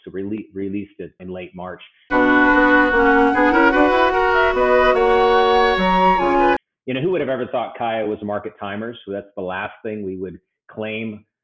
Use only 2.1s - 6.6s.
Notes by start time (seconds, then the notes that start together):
2.10 B2 D4 F#4 B4
2.53 B3
2.91 A#3 C#4 F#5
3.33 B3 D4 G#4
3.51 C#4 E4 A#4
3.70 D4 F#4 B4
3.90 E4
4.13 F#4 A#4
4.33 E5
4.53 B3 B4 D#5
4.94 A#3 C#5 F#5
5.77 F#3 A#5
6.17 C#3 F4 G#5
6.39 B4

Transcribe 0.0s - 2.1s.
So we released it in late March.